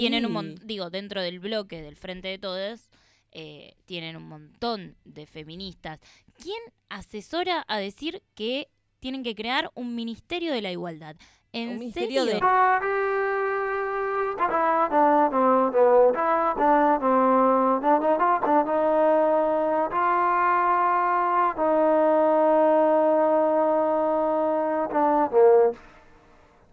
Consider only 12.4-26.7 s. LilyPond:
\new Staff \with { instrumentName = "trombone" } { \time 4/4 \tempo 4 = 144 fis'4 g'2.~ | g'8. f'16 e'4 d'4 c'4 | b4 e'4 d'4 c'4~ | c'4 d'8 dis'8 f'8 d'8 dis'4~ |
dis'2 f'2~ | f'2 dis'2~ | dis'1~ | dis'2 d'4 ais4 | }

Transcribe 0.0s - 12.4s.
tienen un montón, digo, dentro del bloque del Frente de Todos, eh, tienen un montón de feministas. ¿Quién asesora a decir que tienen que crear un Ministerio de la Igualdad? ¿En Un ministerio serio?